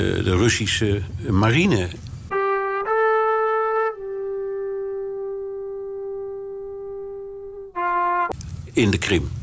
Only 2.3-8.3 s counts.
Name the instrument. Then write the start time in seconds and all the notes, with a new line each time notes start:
trombone
2.30 G4
2.86 A4
3.93 G4
7.75 F4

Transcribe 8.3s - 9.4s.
in de Krim.